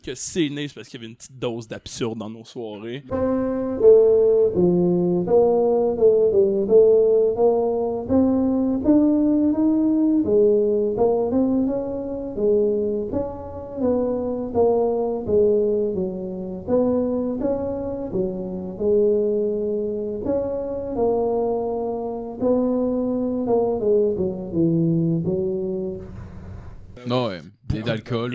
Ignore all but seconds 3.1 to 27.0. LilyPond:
\new Staff \with { instrumentName = "tuba" } { \time 4/4 \tempo 4 = 84 c'4 a4 f4 ais4 | a8 g8 a4 ais4 c'4 | d'4 dis'4 gis4 ais8 c'8 | cis'4 gis4 cis'4 b4 |
ais4 gis4 fis4 b4 | cis'4 fis4 gis2 | cis'4 ais2 b4~ | b8 ais8 gis8 fis8 e4 fis4 | }